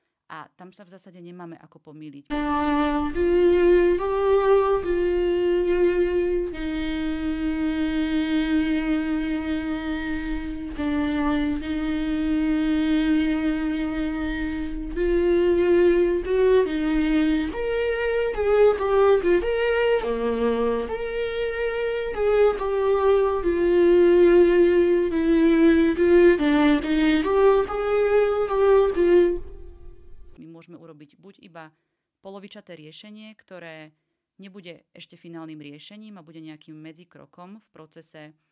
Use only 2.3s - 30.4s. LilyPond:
\new Staff \with { instrumentName = "viola" } { \time 4/4 \tempo 4 = 71 d'4 f'4 g'4 f'4~ | f'4 dis'2.~ | dis'2 d'4 dis'4~ | dis'2. f'4~ |
f'8 fis'8 dis'4 ais'4 gis'8 g'8 | f'16 ais'8. ais4 ais'4. gis'8 | g'4 f'2 e'4 | f'8 d'8 dis'8 g'8 gis'4 g'8 f'8 | }